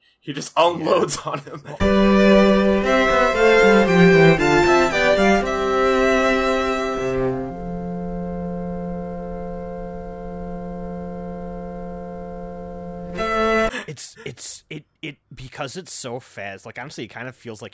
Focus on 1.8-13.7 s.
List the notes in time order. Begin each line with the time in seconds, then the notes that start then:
1.80 G3 G4 B4 D5
2.82 C4 C5 E5
3.10 B3
3.32 A3 A4 F5
3.62 G3
3.85 F3 G4 G5
4.11 E3
4.37 D3 F4 F5 A5
4.66 C4 E5
4.90 B3 G4 D5 G5
5.16 G3 F5
5.41 C4 C5 E5
6.99 C3
7.19 F5
7.49 F3 A4
13.17 A3 E5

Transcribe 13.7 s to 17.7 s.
it's it's it it because it's so fast like honestly it kind of feels like